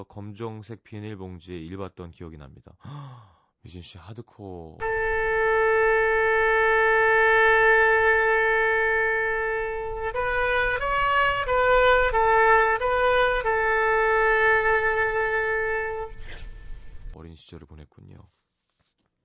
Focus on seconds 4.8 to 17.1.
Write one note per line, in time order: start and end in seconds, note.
4.80 10.13 A4
10.14 10.79 B4
10.79 11.46 C#5
11.46 12.12 B4
12.12 12.79 A4
12.80 13.44 B4
13.44 16.10 A4